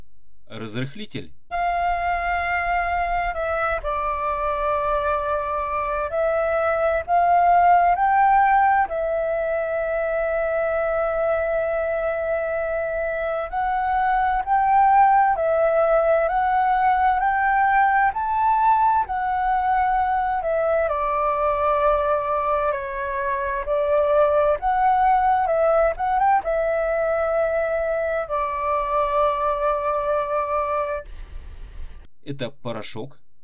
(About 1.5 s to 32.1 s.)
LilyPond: \new Staff \with { instrumentName = "flute" } { \time 4/4 \tempo 4 = 65 f''2 e''8 d''4.~ | d''4 e''4 f''4 g''4 | e''1~ | e''4 fis''4 g''4 e''4 |
fis''4 g''4 a''4 fis''4~ | fis''8 e''8 d''2 cis''4 | d''4 fis''4 e''8 fis''16 g''16 e''4~ | e''4 d''2. | }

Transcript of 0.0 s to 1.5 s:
Разрыхлитель–